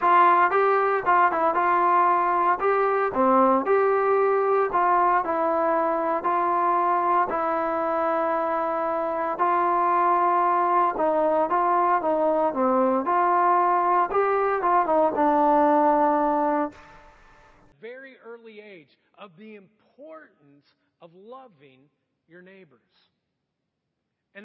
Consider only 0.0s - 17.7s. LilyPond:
\new Staff \with { instrumentName = "trombone" } { \time 4/4 \tempo 4 = 115 f'4 g'4 f'8 e'8 f'4~ | f'4 g'4 c'4 g'4~ | g'4 f'4 e'2 | f'2 e'2~ |
e'2 f'2~ | f'4 dis'4 f'4 dis'4 | c'4 f'2 g'4 | f'8 dis'8 d'2. | }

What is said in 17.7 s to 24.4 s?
very early age of the importance of loving your neighbors. And